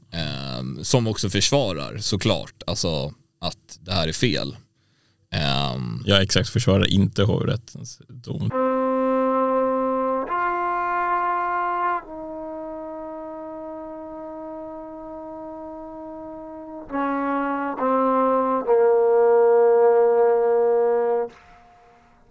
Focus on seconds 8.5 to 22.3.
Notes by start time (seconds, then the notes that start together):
8.50 C4
10.27 F4
12.03 D#4
16.89 C#4
17.78 C4
18.65 A#3